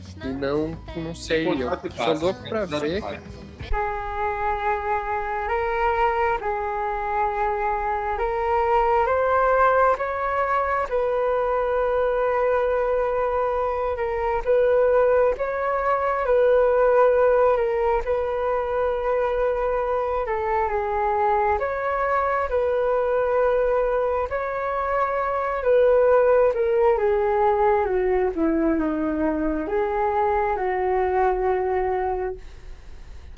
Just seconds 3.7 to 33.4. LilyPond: \new Staff \with { instrumentName = "flute" } { \time 4/4 \tempo 4 = 67 gis'2 ais'4 gis'4~ | gis'4 ais'4 c''4 cis''4 | b'2.~ b'8 ais'8 | b'4 cis''4 b'4. ais'8 |
b'2~ b'8 a'8 gis'4 | cis''4 b'2 cis''4~ | cis''8 b'4 ais'8 gis'4 fis'8 e'8 | dis'4 gis'4 fis'2 | }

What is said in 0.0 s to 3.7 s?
e não, não sei. Eu sou louco né? pra ver, passa.